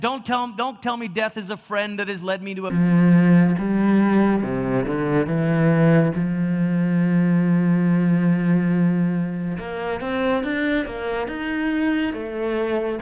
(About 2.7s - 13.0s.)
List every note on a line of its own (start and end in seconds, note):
2.70 3.56 F3
3.58 4.43 G3
4.43 4.85 C3
4.86 5.26 D3
5.26 6.12 E3
6.14 9.57 F3
9.58 10.00 A#3
10.00 10.43 C4
10.43 10.85 D4
10.85 11.28 A#3
11.28 12.13 D#4
12.13 12.99 A3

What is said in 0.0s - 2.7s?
Don't tell, don't tell me death is a friend that has led me to a